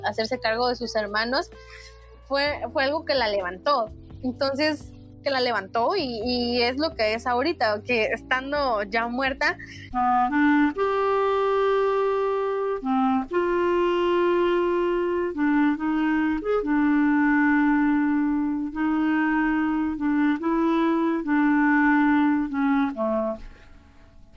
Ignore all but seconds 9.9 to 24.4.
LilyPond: \new Staff \with { instrumentName = "clarinet" } { \time 4/4 \tempo 4 = 143 b4 d'4 g'2~ | g'2. c'4 | f'1~ | f'4 d'4 dis'4. gis'8 |
d'1~ | d'4 dis'2. | d'4 e'2 d'4~ | d'2 cis'4 a4 | }